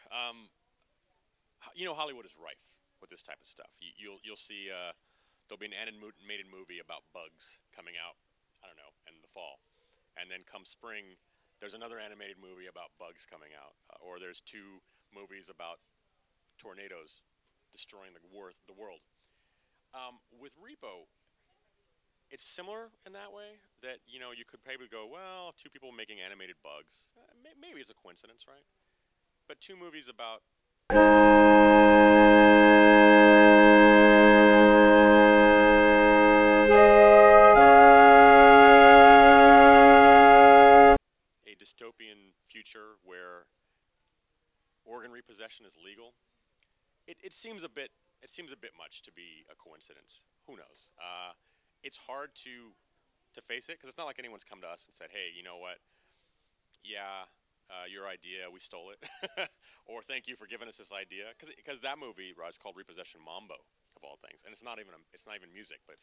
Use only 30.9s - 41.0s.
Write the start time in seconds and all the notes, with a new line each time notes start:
30.90 G#3 D#4 C5 G#5
36.67 G#4
36.73 D#5
37.54 C#4 C#5 F5